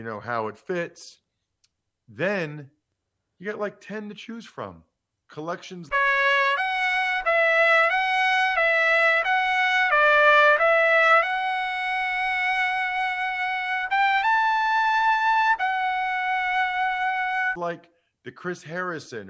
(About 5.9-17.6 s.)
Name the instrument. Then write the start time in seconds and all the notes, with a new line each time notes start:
trumpet
5.91 C#5
6.56 F#5
7.25 E5
7.90 F#5
8.56 E5
9.24 F#5
9.90 D5
10.58 E5
11.22 F#5
13.90 G5
14.23 A5
15.58 F#5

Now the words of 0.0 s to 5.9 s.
know, how it fits. Then you got like 10 to choose from. Collections